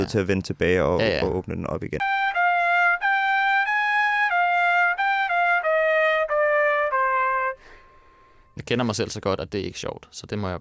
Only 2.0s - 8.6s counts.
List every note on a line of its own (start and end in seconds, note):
2.00 2.33 G5
2.34 2.99 F5
3.00 3.65 G5
3.65 4.30 G#5
4.30 4.95 F5
4.97 5.29 G5
5.29 5.61 F5
5.63 6.28 D#5
6.29 6.91 D5
6.91 7.56 C5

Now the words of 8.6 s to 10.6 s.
Jeg kender mig selv så godt, at det er ikke sjovt, så det må jeg